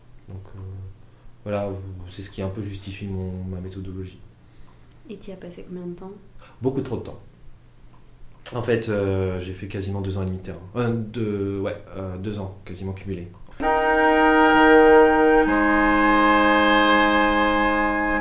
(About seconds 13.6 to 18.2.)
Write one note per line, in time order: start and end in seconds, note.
13.60 14.52 D#4
13.60 18.21 D#4
13.60 15.46 A#4
13.60 15.44 G5
14.53 15.45 D#3
15.44 18.21 G#3
15.44 18.21 C5
15.44 18.21 G#5